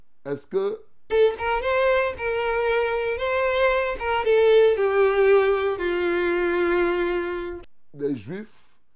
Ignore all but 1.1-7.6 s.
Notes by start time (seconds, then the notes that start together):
1.10 A4
1.38 A#4
1.61 C5
2.17 A#4
3.17 C5
3.99 A#4
4.24 A4
4.76 G4
5.77 F4